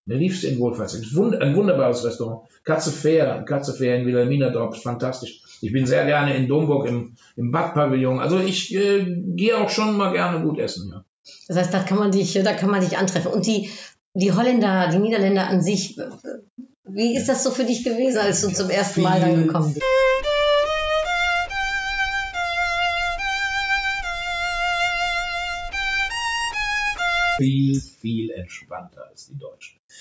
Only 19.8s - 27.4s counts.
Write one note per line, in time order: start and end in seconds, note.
19.80 20.22 C5
20.23 20.65 D5
20.65 21.05 D#5
21.05 21.47 F5
21.49 22.33 G5
22.33 23.17 F5
23.18 24.02 G5
24.02 25.71 F5
25.72 26.10 G5
26.10 26.52 A#5
26.53 26.95 G#5
26.98 27.39 F5